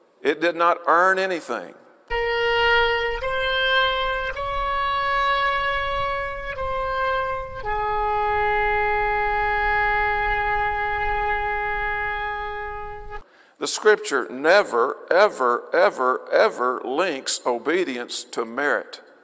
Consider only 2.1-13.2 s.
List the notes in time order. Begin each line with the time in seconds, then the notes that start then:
2.10 A#4
3.21 C5
4.35 C#5
6.56 C5
7.63 G#4